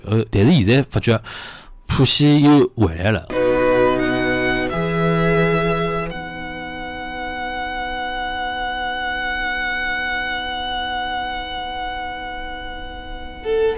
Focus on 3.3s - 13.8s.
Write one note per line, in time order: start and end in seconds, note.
3.30 4.71 B2
3.30 4.70 D#4
3.30 4.00 F#4
3.30 3.98 B4
3.98 13.42 B4
3.98 4.68 F#5
4.69 6.11 E3
4.69 6.09 G#4
4.69 6.09 E5
6.09 13.77 B3
6.09 13.77 D#4
6.09 13.77 F#5
13.43 13.77 A4